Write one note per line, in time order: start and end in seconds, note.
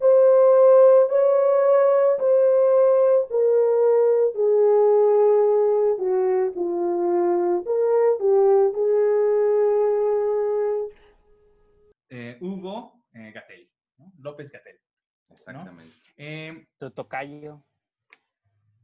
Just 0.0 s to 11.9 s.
0.00 1.09 C5
1.09 2.18 C#5
2.19 3.28 C5
3.30 4.34 A#4
4.34 5.98 G#4
5.98 6.53 F#4
6.55 7.64 F4
7.66 8.19 A#4
8.19 8.73 G4
8.73 10.91 G#4